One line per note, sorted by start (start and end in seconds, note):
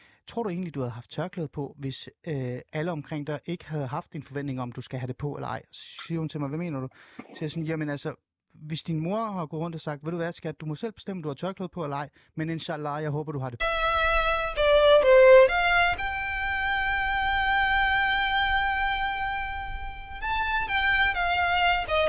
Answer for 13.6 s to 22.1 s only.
13.60 14.54 E5
14.56 15.02 D5
15.02 15.48 C5
15.48 15.95 F5
15.98 20.20 G5
20.20 20.68 A5
20.68 21.14 G5
21.14 21.85 F5
21.87 22.09 D#5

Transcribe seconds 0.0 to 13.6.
Tror du egentlig, du havde haft tørklæde på, hvis øh, alle omkring dig ikke havde haft en forventning om, du skal have det på eller ej? Så siger hun til mig, hvad mener du? Så jeg sådan, jamen altså, hvis din mor har gået rundt og sagt, ved du hvad, skat, du må selv bestemme, om du har tørklæde på eller ej, men inshallah, jeg håber, du har det